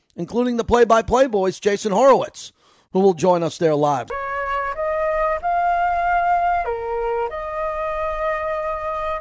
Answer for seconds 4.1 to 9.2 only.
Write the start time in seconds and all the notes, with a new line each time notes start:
4.10 C#5
4.75 D#5
5.41 F5
6.64 A#4
7.29 D#5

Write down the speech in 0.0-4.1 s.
including the play by play voice, Jason Horowitz, who will join us there live.